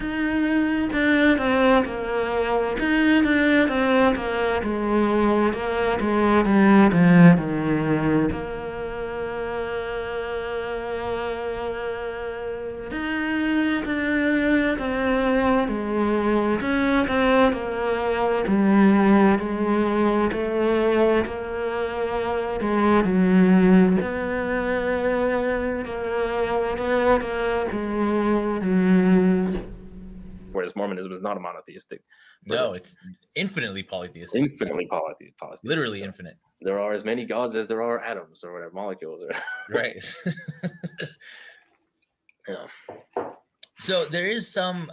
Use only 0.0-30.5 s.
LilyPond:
\new Staff \with { instrumentName = "cello" } { \time 4/4 \tempo 4 = 65 dis'4 d'8 c'8 ais4 dis'8 d'8 | c'8 ais8 gis4 ais8 gis8 g8 f8 | dis4 ais2.~ | ais2 dis'4 d'4 |
c'4 gis4 cis'8 c'8 ais4 | g4 gis4 a4 ais4~ | ais8 gis8 fis4 b2 | ais4 b8 ais8 gis4 fis4 | }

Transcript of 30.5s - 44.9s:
Whereas Mormonism is not a monotheistic, no, it's infinitely polytheistic. infinitely polytheistic. polytheistic. Literally infinite. there are as many gods as there are atoms or whatever molecules. Or, Right. yeah. So there is some,